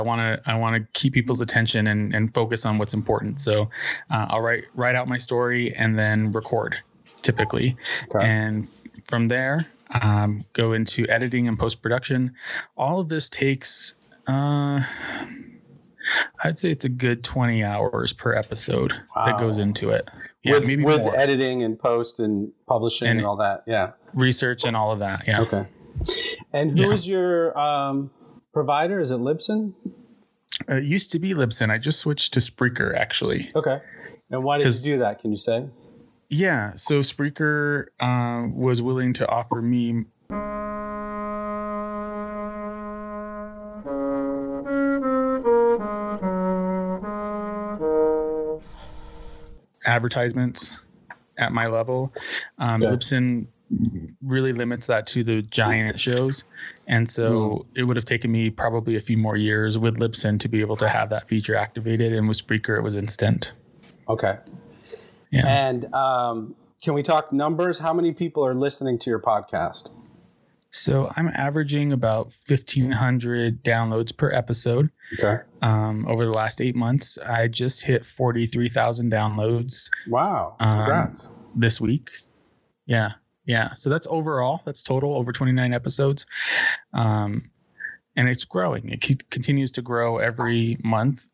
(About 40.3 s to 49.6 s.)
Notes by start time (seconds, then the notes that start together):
40.30 G#3
43.83 C#3
44.63 C#4
45.00 C4
45.43 A#3
45.77 G#3
46.21 F#3
47.00 G#3
47.78 D#3